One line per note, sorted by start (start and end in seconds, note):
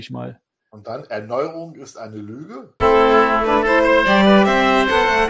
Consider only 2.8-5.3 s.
2.80 4.05 A3
2.80 3.41 C4
2.80 3.60 E4
2.80 3.41 A4
3.44 3.65 D4
3.44 3.65 B4
3.61 4.05 E4
3.61 3.82 A4
3.61 4.05 C5
3.83 4.24 C5
4.05 4.46 G3
4.05 4.87 G4
4.05 4.44 D5
4.25 4.46 B4
4.44 4.88 C4
4.44 5.29 C5
4.44 4.86 E5
4.87 5.07 B3
4.87 5.29 A4
4.87 5.29 F#5
5.07 5.28 A3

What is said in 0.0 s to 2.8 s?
ich mal. Und dann Erneuerung ist eine Lüge.